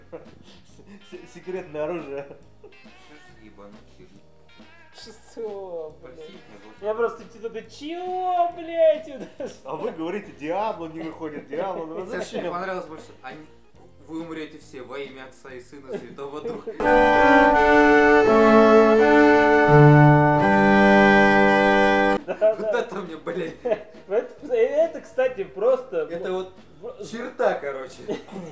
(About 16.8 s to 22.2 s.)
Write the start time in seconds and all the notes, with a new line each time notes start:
16.80 B3 D4 G5
16.86 B4
17.19 C#4
17.52 D4 A4 F#5
18.26 A3 C#4 E5
18.97 D4 F#5
19.67 D3
20.40 G3 B4 G5